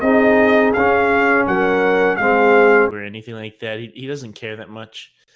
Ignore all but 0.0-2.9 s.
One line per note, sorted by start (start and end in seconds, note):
0.00 0.73 C4
0.00 0.75 D#4
0.00 1.47 G#4
0.00 0.72 D#5
0.73 1.47 C#4
0.73 2.19 C#4
0.73 1.45 F5
1.47 2.17 F#3
1.47 2.17 A#4
1.47 2.16 F#5
2.16 2.90 G#3
2.16 2.91 C4
2.16 2.89 G#4
2.16 2.88 F5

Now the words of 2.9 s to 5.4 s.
or anything like that. He, he doesn't care that much.